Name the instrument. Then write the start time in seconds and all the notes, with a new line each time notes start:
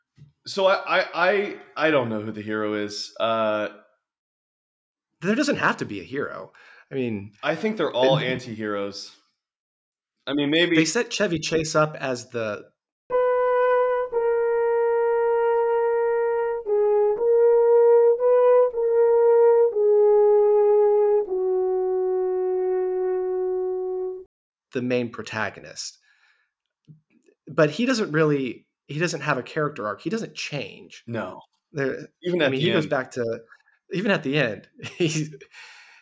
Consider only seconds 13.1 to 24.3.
horn
13.10 B4
14.12 A#4
16.65 G#4
17.17 A#4
18.18 B4
18.73 A#4
19.71 G#4
21.27 F#4